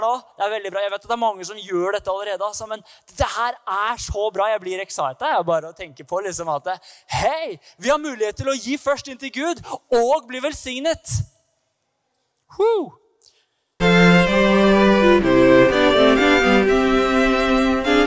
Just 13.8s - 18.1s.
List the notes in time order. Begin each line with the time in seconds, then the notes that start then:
13.80 F3 A4 C5 F5
14.26 G3 G4 D5
14.73 B4
15.01 F4
15.21 C3 E4 G4 C5
15.69 B3 D4 D5
15.93 A3 C4
16.15 B3 D4 F5
16.40 G3 B3
16.67 C4 E5
17.83 D4 G#4 F5